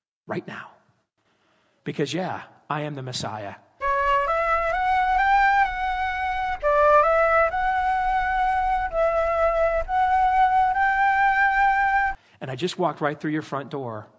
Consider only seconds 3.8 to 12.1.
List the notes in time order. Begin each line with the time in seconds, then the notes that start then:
3.80 C#5
4.27 E5
4.73 F#5
5.18 G5
5.64 F#5
6.62 D5
7.02 E5
7.50 F#5
8.90 E5
9.85 F#5
10.73 G5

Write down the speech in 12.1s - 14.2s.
And I just walked right through your front door.